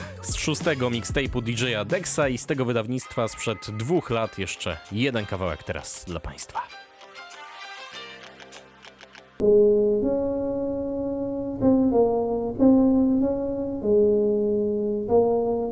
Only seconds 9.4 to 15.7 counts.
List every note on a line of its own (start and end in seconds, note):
9.40 10.01 G#3
10.01 11.59 C#4
11.61 11.91 C4
11.91 12.55 A#3
12.58 13.20 C4
13.20 13.82 C#4
13.82 15.08 G#3
15.08 15.72 A#3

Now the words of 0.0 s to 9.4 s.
z szóstego mixtape'u DJ-a Dexa i z tego wydawnictwa sprzed dwóch lat jeszcze jeden kawałek teraz dla Państwa.